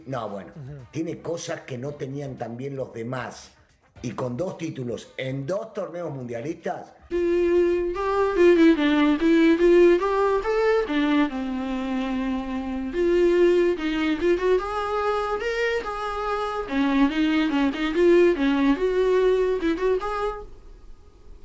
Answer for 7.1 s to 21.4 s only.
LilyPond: \new Staff \with { instrumentName = "viola" } { \time 4/4 \tempo 4 = 144 f'2 g'4 f'8 e'8 | d'4 e'4 f'4 g'4 | a'4 d'4 c'2~ | c'2 f'2 |
dis'4 f'8 fis'8 gis'2 | ais'4 gis'2 cis'4 | dis'4 cis'8 dis'8 f'4 cis'4 | fis'2 e'8 fis'8 gis'4 | }